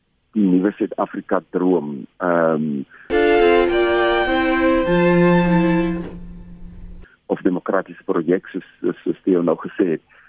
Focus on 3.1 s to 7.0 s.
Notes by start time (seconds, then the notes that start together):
3.10 D4 F4 A4 F5
3.39 C4
3.68 A#3 D5 G5
4.25 C4 E4 C5
4.85 F3 F4 A5
5.46 E4